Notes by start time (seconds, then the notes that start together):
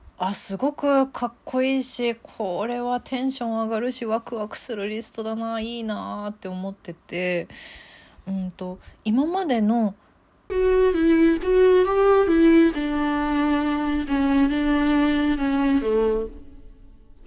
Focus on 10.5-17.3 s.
10.50 F#4
10.93 E4
11.42 F#4
11.85 G4
12.27 E4
12.74 D4
14.07 C#4
14.49 D4
15.37 C#4
15.81 A3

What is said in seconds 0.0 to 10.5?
あすごくかっこいいしこれはテンション上がるしワクワクするリストだないいなって思っててうんと今までの